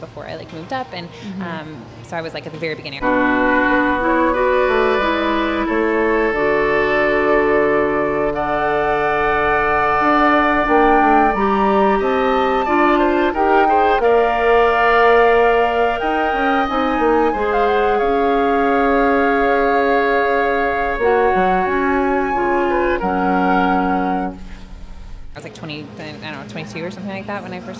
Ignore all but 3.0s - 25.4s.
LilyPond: <<
  \new Staff \with { instrumentName = "flute" } { \time 4/4 \tempo 4 = 90 b'4. cis''8 d''2 | cis''4 d''2. | fis''2.~ fis''8 g''8~ | g''8 ais''4 a''2 g''8~ |
g''8 f''2. g''8~ | g''8 gis''4~ gis''16 f''16 fis''8 f''4.~ | f''2. fis''4 | gis''2 fis''2 | }
  \new Staff \with { instrumentName = "oboe" } { \time 4/4 fis'2 b'2 | a'1 | d''1~ | d''4. dis''4 d''8 c''8 ais'8 |
c''8 d''2. dis''8~ | dis''4. c''4 cis''4.~ | cis''1~ | cis''4. b'8 ais'2 | }
  \new Staff \with { instrumentName = "clarinet" } { \time 4/4 d'4. e'8 fis'4 e'4~ | e'4 fis'2. | a'2.~ a'8 d'8~ | d'8 g'2 f'4 g'8 |
gis'8 ais'2.~ ais'8~ | ais'8 dis'4 gis'2~ gis'8~ | gis'2. fis'4~ | fis'4 f'4 cis'2 | }
  \new Staff \with { instrumentName = "bassoon" } { \time 4/4 b,4 b4. a8 gis4 | a4 d2.~ | d2~ d8 d'4 ais8 | a8 g4 c'4 d'4 dis'8~ |
dis'8 ais2. dis'8 | cis'8 c'8 ais8 gis4 cis'4.~ | cis'2. ais8 fis8 | cis'4 cis4 fis2 | }
>>